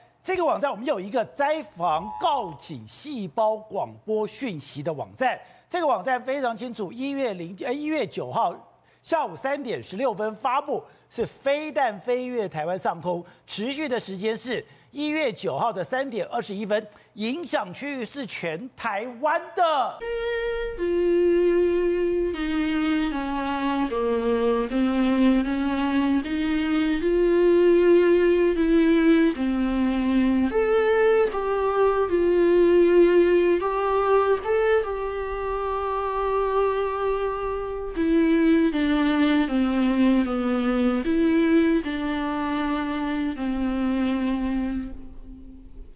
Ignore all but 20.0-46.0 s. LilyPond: \new Staff \with { instrumentName = "viola" } { \time 4/4 \tempo 4 = 77 ais'4 f'2 dis'4 | cis'4 ais4 c'4 cis'4 | dis'4 f'2 e'4 | c'4. a'4 g'4 f'8~ |
f'4. g'4 a'8 g'4~ | g'2. e'4 | d'4 c'4 b4 e'4 | d'2 c'2 | }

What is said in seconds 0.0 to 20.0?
这个网站我们有一个灾防告警细胞广播讯息的网站，这个网站非常清楚，一月零呃一月九号。下午三点十六分发布，是飞弹飞越台湾上空，持续的时间是一月九号的三点二十一分，影响区域是全台湾的。